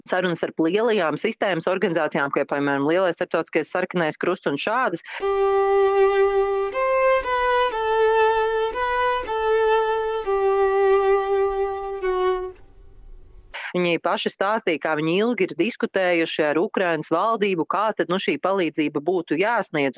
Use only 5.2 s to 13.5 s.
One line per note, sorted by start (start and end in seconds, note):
5.20 6.71 G4
6.72 7.23 C5
7.24 7.71 B4
7.71 8.72 A4
8.73 9.23 B4
9.26 10.24 A4
10.24 12.01 G4
12.01 12.51 F#4